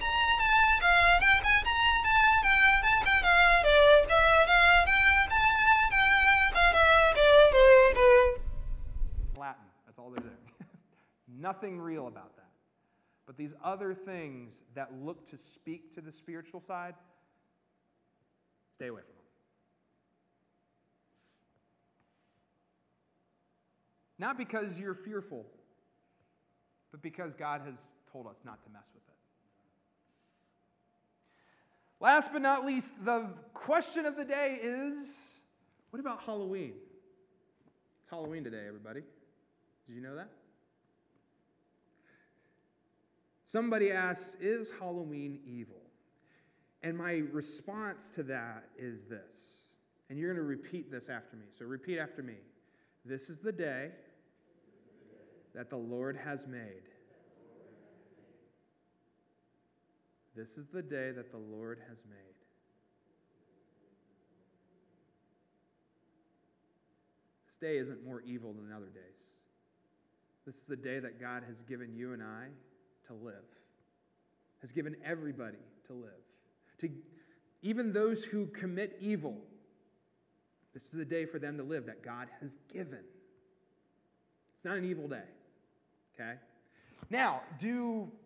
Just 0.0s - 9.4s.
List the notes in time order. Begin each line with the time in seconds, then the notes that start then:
0.00 A#5
0.39 A5
0.81 F5
1.20 G5
1.43 G#5
1.64 A#5
2.04 A5
2.42 G5
2.82 A5
3.05 G5
3.22 F5
3.63 D5
4.09 E5
4.46 F5
4.86 G5
5.30 A5
5.90 G5
6.54 F5
6.73 E5
7.15 D5
7.52 C5
7.95 B4